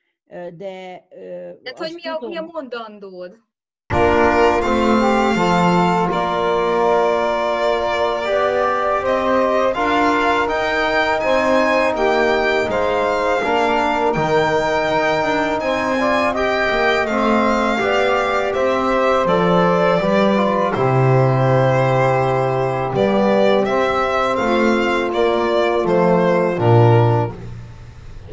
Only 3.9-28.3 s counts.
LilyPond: <<
  \new Staff \with { instrumentName = "violin" } { \time 4/4 \tempo 4 = 82 ais'4 f''2 d''4~ | d''2. dis''4 | f''4 g''4 gis''4 g''4 | f''2 g''2 |
gis''4 g''4 f''2 | e''4 d''2 c''4~ | c''2 d''4 e''4 | f''4 d''4 c''4 ais'4 | }
  \new Staff \with { instrumentName = "saxophone" } { \time 4/4 f'4. g'8 a'4 ais'4~ | ais'2 d''4 c''4 | ais'2 c''4 g'4 | c''4 ais'2. |
c''8 d''8 dis''2 d''4 | c''2 b'4 g'4~ | g'1 | f'1 | }
  \new Staff \with { instrumentName = "trombone" } { \time 4/4 d'4 c'4 f'2~ | f'2 g'2 | f'4 dis'2.~ | dis'4 d'4 dis'2~ |
dis'8 f'8 g'4 c'4 g'4~ | g'4 a'4 g'8 f'8 e'4~ | e'2 b4 c'4~ | c'4 ais4 a4 d'4 | }
  \new Staff \with { instrumentName = "double bass" } { \time 4/4 ais4 a4 f4 ais4~ | ais2 b4 c'4 | d'4 dis'4 c'4 ais4 | gis4 ais4 dis4 dis'8 d'8 |
c'4. ais8 a4 b4 | c'4 f4 g4 c4~ | c2 g4 c'4 | a4 ais4 f4 ais,4 | }
>>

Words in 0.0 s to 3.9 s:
De... Tehát, hogy mi a, tudom, mi a mondandód?